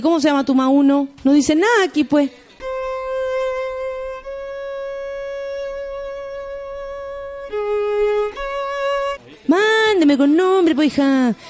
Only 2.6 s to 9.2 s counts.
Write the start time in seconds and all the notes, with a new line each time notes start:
2.60 C5
4.23 C#5
7.50 G#4
8.35 C#5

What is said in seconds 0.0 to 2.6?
¿Cómo se llama tu Mauno? No dice nada aquí, pues.